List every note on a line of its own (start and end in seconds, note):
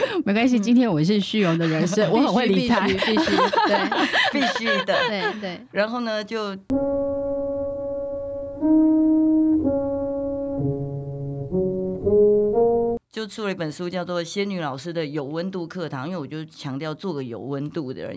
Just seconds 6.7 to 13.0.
6.70 8.60 C#4
8.60 9.57 D#4
9.63 10.58 C#4
10.58 11.51 C#3
11.51 11.99 F#3
12.04 12.52 G#3
12.52 12.97 A#3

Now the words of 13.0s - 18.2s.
就出了一本书，叫做《仙女老师的有温度课堂》，因为我就强调做个有温度的人。